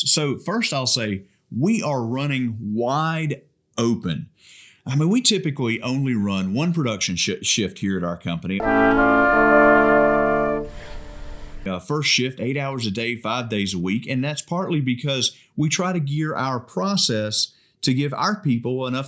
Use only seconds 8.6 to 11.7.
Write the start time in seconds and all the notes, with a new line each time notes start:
8.60 A2 C#4 G4 E5
8.95 F4 D5
9.30 D3 A3